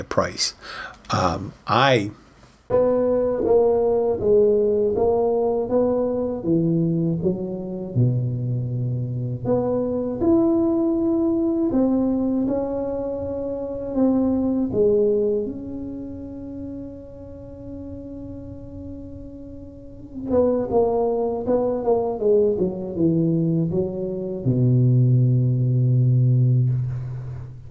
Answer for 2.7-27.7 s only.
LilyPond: \new Staff \with { instrumentName = "tuba" } { \time 4/4 \tempo 4 = 80 b4 ais4 gis4 ais4 | b4 e4 fis4 b,4~ | b,4 b4 e'2 | c'4 cis'2 c'4 |
gis4 cis'2.~ | cis'2.~ cis'8 b8 | ais4 b8 ais8 gis8 fis8 e4 | fis4 b,2. | }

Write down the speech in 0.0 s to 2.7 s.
price. Um, I